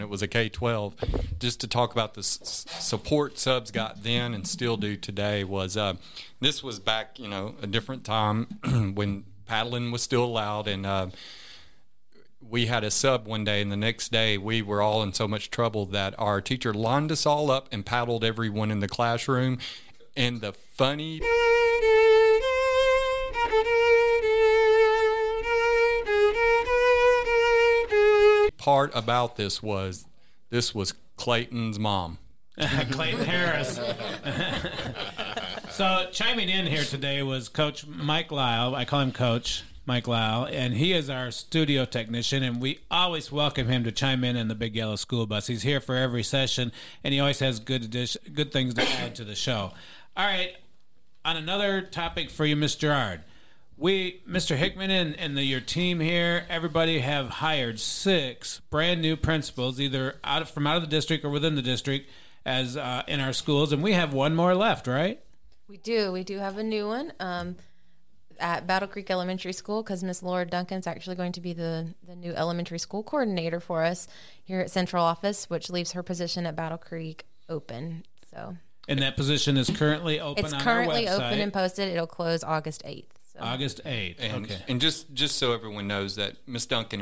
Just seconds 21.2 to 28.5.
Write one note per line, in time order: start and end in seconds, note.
21.22 21.80 A#4
21.80 22.40 A4
22.40 23.31 C5
23.33 23.49 A#4
23.50 23.64 A4
23.64 24.21 A#4
24.21 25.42 A4
25.42 26.02 A#4
26.05 26.33 G#4
26.33 26.64 A#4
26.65 27.24 B4
27.24 27.84 A#4
27.90 28.49 G#4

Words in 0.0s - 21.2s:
it was a K twelve, just to talk about the s- s- support subs got then and still do today was uh, this was back you know a different time when paddling was still allowed and. Uh, we had a sub one day, and the next day we were all in so much trouble that our teacher lined us all up and paddled everyone in the classroom. And the funny